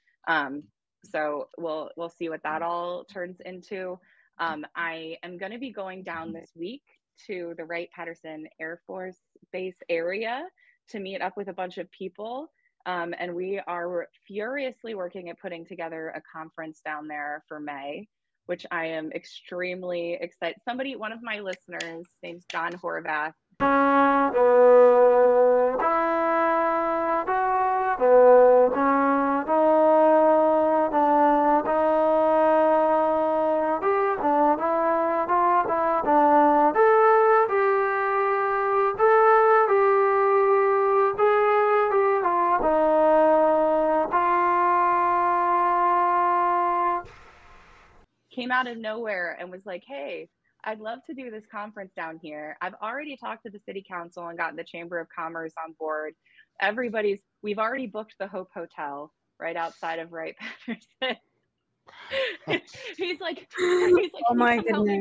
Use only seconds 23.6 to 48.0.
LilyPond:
\new Staff \with { instrumentName = "trombone" } { \time 4/4 \tempo 4 = 82 cis'4 b2 e'4~ | e'4 fis'4 b4 cis'4 | dis'2 d'4 dis'4~ | dis'2 g'8 d'8 e'4 |
f'8 e'8 d'4 a'4 g'4~ | g'4 a'4 g'2 | gis'4 g'8 f'8 dis'2 | f'1 | }